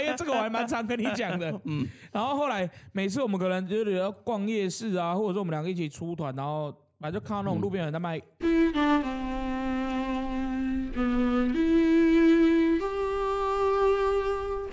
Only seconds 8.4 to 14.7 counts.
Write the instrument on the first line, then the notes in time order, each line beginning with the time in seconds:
viola
8.43 E4
8.73 D4
9.02 C4
10.95 B3
11.54 E4
12.80 G4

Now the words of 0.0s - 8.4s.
因为这个我还蛮常跟你讲的。嗯，然后后来每次我们可能就是要逛夜市啊，或者说我们两个一起出团，然后反正就看到那种路边有人在卖